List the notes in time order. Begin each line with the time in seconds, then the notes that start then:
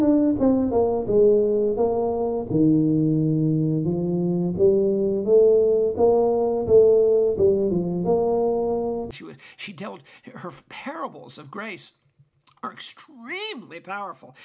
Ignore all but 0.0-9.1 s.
0.00 D4
0.39 C4
0.71 A#3
1.07 G#3
1.76 A#3
2.50 D#3
3.84 F3
4.58 G3
5.25 A3
5.97 A#3
6.67 A3
7.37 G3
7.70 F3
8.04 A#3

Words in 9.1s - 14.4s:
She was she told her parables of grace are extremely powerful.